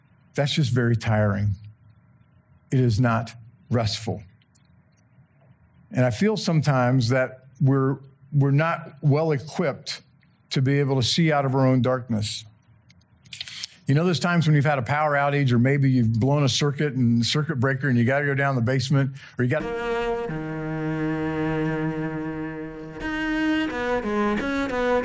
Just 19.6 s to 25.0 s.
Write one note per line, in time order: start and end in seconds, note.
19.60 20.28 A#3
20.28 23.00 D#3
23.00 23.68 D#4
23.70 24.03 B3
24.03 24.37 G#3
24.40 24.70 C#4
24.70 25.04 B3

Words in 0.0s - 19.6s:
that's just very tiring. It is not restful. And I feel sometimes that we're, we're not well equipped to be able to see out of our own darkness. You know, there's times when you've had a power outage, or maybe you've blown a circuit and circuit breaker, and you got to go down the basement, or you got